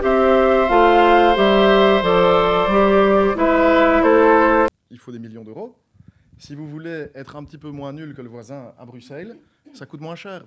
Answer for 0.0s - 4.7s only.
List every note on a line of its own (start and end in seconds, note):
0.00 0.69 C4
0.00 0.67 G4
0.00 3.37 C5
0.00 0.69 E5
0.68 1.36 A3
0.68 1.34 F4
0.68 1.35 F5
1.34 2.02 G3
1.34 2.01 G4
1.34 2.03 E5
2.02 2.67 F3
2.02 2.69 A4
2.02 3.37 D5
2.67 3.33 G3
2.67 3.34 G4
3.34 4.02 G#3
3.34 4.67 E4
3.34 4.03 B4
3.34 4.02 E5
4.02 4.68 A3
4.02 4.68 A4
4.02 4.68 C5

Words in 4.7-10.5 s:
il faut des millions d'euros. Si vous voulez être un petit peu moins nul que le voisin à Bruxelles, ça coûte moins cher.